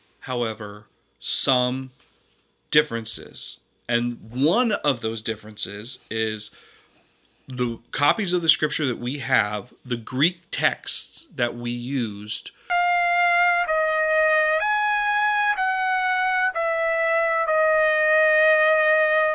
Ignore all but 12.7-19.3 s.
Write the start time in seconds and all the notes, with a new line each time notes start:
12.70 F5
13.67 D#5
14.60 G#5
15.56 F#5
16.54 E5
17.46 D#5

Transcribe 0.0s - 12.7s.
however, some differences. And one of those differences is the copies of the scripture that we have, the Greek texts that we used,